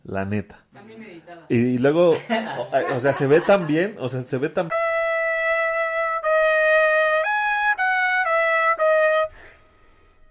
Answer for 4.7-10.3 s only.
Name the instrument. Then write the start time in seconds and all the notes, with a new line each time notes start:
trumpet
4.70 E5
6.22 D#5
7.23 G#5
7.77 F#5
8.25 E5
8.78 D#5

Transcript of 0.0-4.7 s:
La neta. También editada. Y, y luego, o, o sea, se ve tan bien, o sea, se ve tan